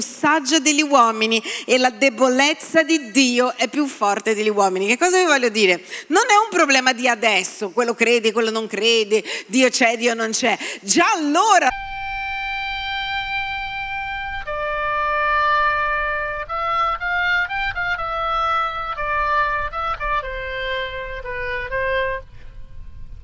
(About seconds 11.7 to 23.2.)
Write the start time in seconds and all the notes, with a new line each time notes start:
11.70 G5
14.45 D5
16.48 E5
17.00 F5
17.48 G5
17.74 F5
17.97 E5
18.96 D5
19.71 E5
19.99 D5
20.22 C5
21.23 B4
21.70 C5